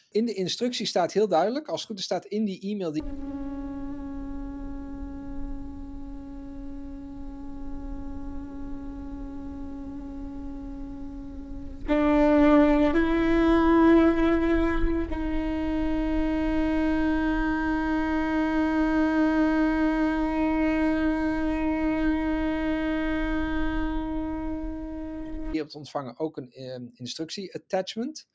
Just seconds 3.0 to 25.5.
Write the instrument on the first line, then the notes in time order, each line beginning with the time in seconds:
viola
3.00 C#4
11.88 D4
12.94 E4
15.10 D#4